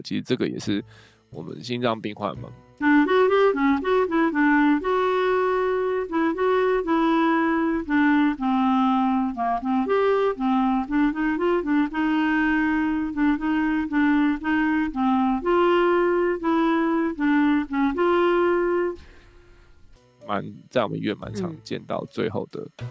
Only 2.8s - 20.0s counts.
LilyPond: \new Staff \with { instrumentName = "clarinet" } { \time 4/4 \tempo 4 = 119 d'8 fis'8 g'8 cis'8 fis'8 e'8 d'4 | fis'2~ fis'8 e'8 fis'4 | e'2 d'4 c'4~ | c'4 ais8 c'8 g'4 c'4 |
d'8 dis'8 f'8 d'8 dis'2~ | dis'8 d'8 dis'4 d'4 dis'4 | c'4 f'2 e'4~ | e'8 d'4 cis'8 f'2 | }